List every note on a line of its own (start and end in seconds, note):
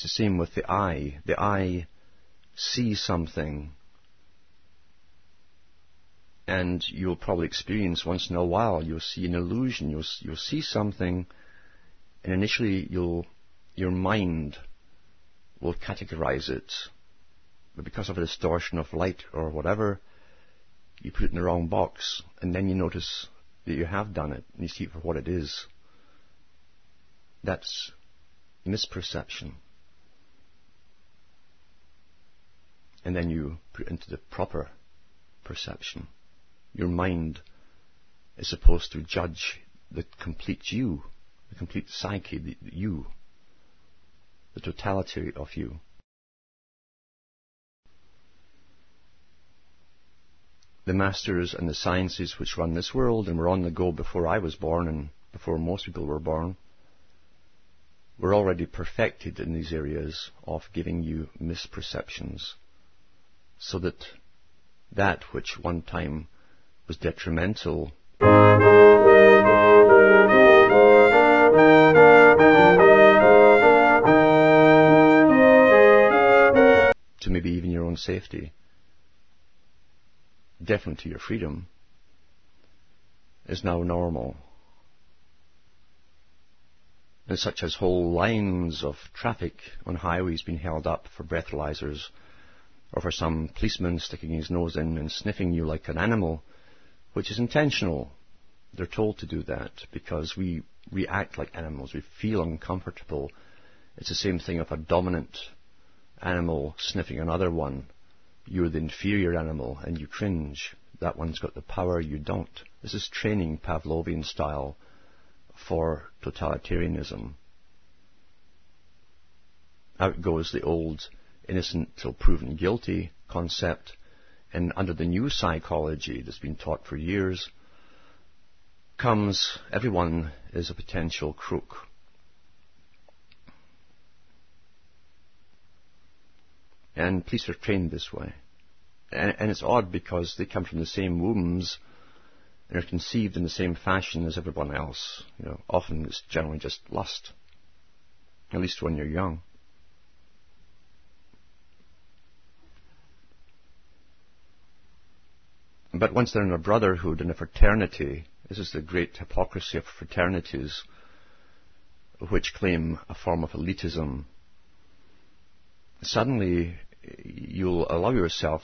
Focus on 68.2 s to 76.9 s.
68.21 68.62 G#2
68.21 68.62 C4
68.21 68.58 D#4
68.21 68.59 G#4
68.58 71.11 D#4
68.58 69.00 G#4
68.58 69.00 C5
68.64 69.01 G#3
69.01 69.43 G3
69.01 69.43 A#4
69.01 69.44 D#5
69.44 69.87 G#3
69.44 69.87 G#4
69.44 69.86 C5
69.87 70.29 G3
69.87 70.07 A#4
69.87 70.27 A#4
70.07 70.28 G#4
70.27 70.46 C4
70.27 70.70 G4
70.27 70.69 D#5
70.46 70.66 A#3
70.69 71.11 G#3
70.69 71.11 C5
70.69 71.52 F5
71.11 71.52 A#3
71.11 71.52 D4
71.11 73.19 A#4
71.52 71.93 D#3
71.52 71.94 D#4
71.52 71.93 G5
71.93 72.35 A#3
71.93 72.37 D4
71.93 72.35 F5
72.35 72.56 D#3
72.35 72.54 D#4
72.35 72.78 G5
72.54 72.78 F3
72.54 72.75 D4
72.78 73.19 G3
72.78 73.60 D#4
72.78 73.19 D#5
73.19 73.62 G#3
73.19 73.61 C5
73.19 74.03 F5
73.60 74.03 A#3
73.60 74.01 D4
73.60 75.29 A#4
74.04 74.87 D#3
74.04 75.70 D#4
74.04 75.27 G5
74.87 75.28 D#4
75.27 75.69 C4
75.27 76.12 C5
75.27 76.10 D#5
75.69 76.10 G#3
75.69 76.53 G#4
76.10 76.51 C#4
76.10 76.92 C#5
76.10 76.52 F5
76.53 76.74 C4
76.53 76.92 A#4
76.53 76.92 F#5
76.74 76.92 A#3